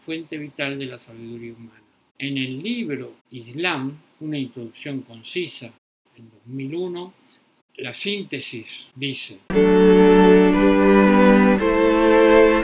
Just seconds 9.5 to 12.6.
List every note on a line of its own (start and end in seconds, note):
9.50 10.53 F#3
9.50 10.56 A3
9.50 11.58 D4
9.50 10.53 A4
10.53 11.59 G3
10.53 11.06 G3
10.53 11.56 B4
11.06 11.58 B3
11.58 12.63 A3
11.58 12.63 E4
11.58 12.61 A4
11.58 12.63 C5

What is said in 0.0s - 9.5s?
fuente vital de la sabiduría humana. En el libro Islam, una introducción concisa, en 2001, la síntesis dice,